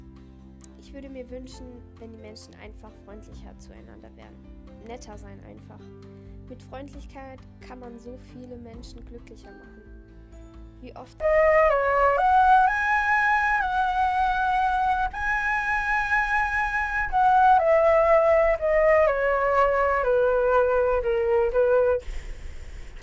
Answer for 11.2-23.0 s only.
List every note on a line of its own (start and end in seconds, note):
11.20 11.69 D#5
11.69 12.17 C#5
12.17 12.66 F#5
12.66 13.61 G#5
13.61 15.08 F#5
15.13 17.09 G#5
17.10 17.59 F#5
17.59 18.57 E5
18.59 19.06 D#5
19.06 20.03 C#5
20.03 21.02 B4
21.02 21.51 A#4
21.52 22.01 B4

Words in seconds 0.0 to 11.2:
Ich würde mir wünschen, wenn die Menschen einfach freundlicher zueinander wären. Netter sein einfach. Mit Freundlichkeit kann man so viele Menschen glücklicher machen. Wie oft